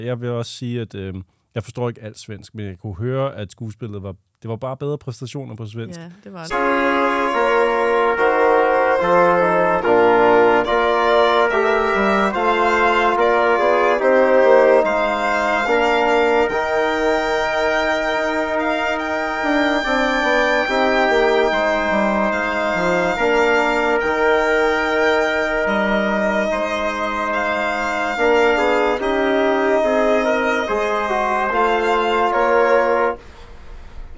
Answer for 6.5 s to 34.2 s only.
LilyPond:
<<
  \new Staff \with { instrumentName = "violin" } { \time 4/4 \tempo 4 = 72 cis''2 c''2 | ais'4 d''4 e''4 f''4 | d''4 c''4 f''2 | g''2~ g''8 f''8 g''4~ |
g''2. f''4~ | f''4 g''2 dis''4~ | dis''4 f''2 dis''4~ | dis''2 f''4 cis''4 | }
  \new Staff \with { instrumentName = "trumpet" } { \time 4/4 gis'4 ais'2 a'4 | f'4 ais'2 c''4 | ais'8 gis'8 g'4 c''4 ais'4~ | ais'1 |
d''4 g'4 c''2 | ais'1 | c''2 ais'8 gis'8 g'4 | gis'8 ais'8 c''2 ais'4 | }
  \new Staff \with { instrumentName = "trombone" } { \time 4/4 f'2 fis'4 f'8 dis'8 | d'4 f'4 g'4 f'4~ | f'4 dis'2 d'4 | dis'1 |
d'4 dis'2. | d'4 dis'2.~ | dis'2 d'4 dis'4~ | dis'4 gis'8 fis'8 f'2 | }
  \new Staff \with { instrumentName = "bassoon" } { \time 4/4 cis'4 ais4 dis4 f4 | ais,4 ais4 a8 g8 a4 | ais8 b8 c'8 ais8 gis4 ais4 | dis2 dis'4. d'8 |
c'8 b8 c'8 ais8 gis8 g8 gis8 f8 | ais4 dis2 g4 | gis2 ais8 b8 cis'4 | c'4 gis4 a4 ais4 | }
>>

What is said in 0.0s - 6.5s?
Jeg vil også sige, at øh, jeg forstår ikke alt svensk, men jeg kunne høre, at skuespillet var, det var bare bedre præstationer på svensk, Ja, det var det.